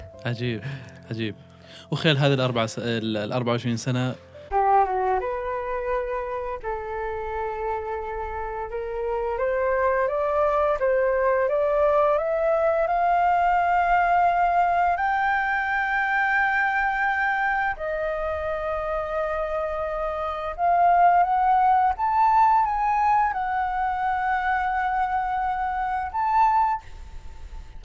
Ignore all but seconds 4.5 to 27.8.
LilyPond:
\new Staff \with { instrumentName = "flute" } { \time 4/4 \tempo 4 = 86 g'8 fis'8 b'2 a'4~ | a'2 ais'4 c''4 | d''4 c''4 d''4 e''4 | f''2. g''4~ |
g''2. dis''4~ | dis''2. f''4 | fis''4 a''4 gis''4 fis''4~ | fis''2. a''4 | }